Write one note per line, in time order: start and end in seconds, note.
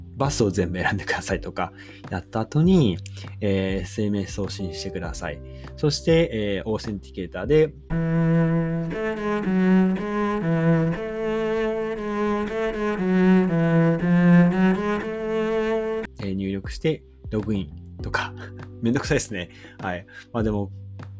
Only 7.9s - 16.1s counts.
7.90 8.90 E3
8.93 9.17 A3
9.17 9.43 G#3
9.45 9.95 F#3
9.98 10.41 G#3
10.41 10.92 E3
10.95 11.96 A3
11.96 12.47 G#3
12.49 12.74 A3
12.74 12.98 G#3
12.98 13.48 F#3
13.48 13.99 E3
14.01 14.51 F3
14.51 14.75 F#3
14.75 15.00 G#3
15.01 16.03 A3